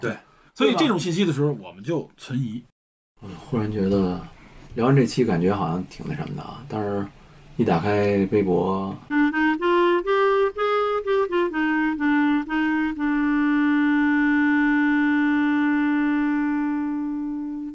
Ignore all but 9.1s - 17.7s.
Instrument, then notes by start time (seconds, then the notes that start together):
clarinet
9.10 D4
9.31 D#4
9.58 F4
10.03 G4
10.55 G#4
11.03 G4
11.28 F4
11.50 D#4
11.96 D4
12.46 D#4
12.96 D4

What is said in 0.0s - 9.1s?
对所以这种信息的时候，我们就存疑。嗯，忽然觉得聊完这期，感觉好像挺那什么的啊。但是，一打开微博